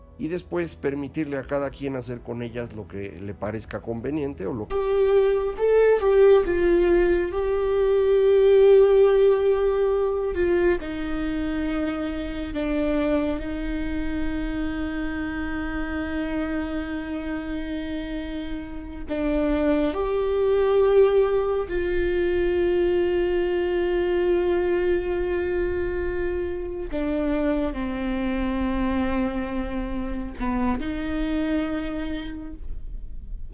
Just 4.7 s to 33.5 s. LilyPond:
\new Staff \with { instrumentName = "viola" } { \time 4/4 \tempo 4 = 69 g'4 a'8 g'8 f'4 g'4~ | g'2~ g'8 f'8 dis'4~ | dis'4 d'4 dis'2~ | dis'1~ |
dis'8 d'4 g'2 f'8~ | f'1~ | f'4. d'4 c'4.~ | c'4. b8 dis'2 | }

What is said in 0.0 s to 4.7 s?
y después permitirle a cada quien hacer con ellas lo que le parezca conveniente o lo